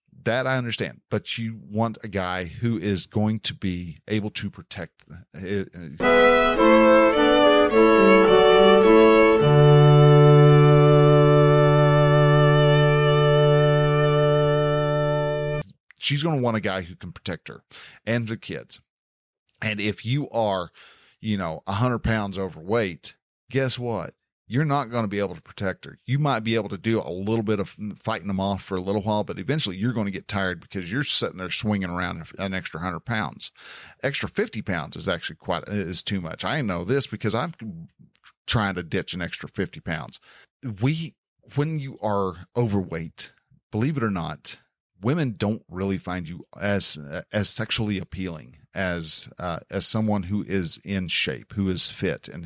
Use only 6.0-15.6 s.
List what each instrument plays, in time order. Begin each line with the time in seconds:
6.00 double bass G#3, saxophone B3, clarinet B4, violin E5
6.55 double bass A3, saxophone E4, clarinet A4, violin C5
7.12 double bass B3, saxophone D4, violin D5
7.41 clarinet G#4
7.70 double bass A3, saxophone E4, clarinet A4, violin C#5
7.95 double bass G3
8.26 double bass F#3, saxophone F#4, violin D5
8.54 double bass G3
8.81 double bass A3, saxophone E4, violin C#5
9.38 double bass D3, saxophone F#4, violin D5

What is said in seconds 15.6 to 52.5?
she's going to want a guy who can protect her and the kids. And if you are, you know, a hundred pounds overweight, guess what? You're not going to be able to protect her. You might be able to do a little bit of fighting them off for a little while, but eventually you're going to get tired because you're sitting there swinging around an extra hundred pounds. Extra 50 pounds is actually quite, is too much. I know this because I'm trying to ditch an extra 50 pounds. We, when you are overweight, believe it or not, women don't really find you as as sexually appealing as uh, as someone who is in shape, who is fit, and